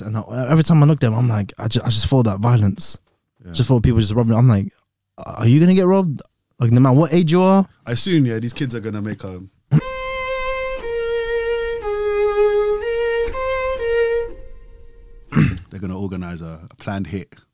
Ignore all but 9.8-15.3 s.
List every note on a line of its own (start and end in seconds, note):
9.80 10.80 C5
10.82 11.81 A#4
11.81 12.81 G#4
12.81 13.31 A#4
13.33 13.78 C5
13.78 14.28 A#4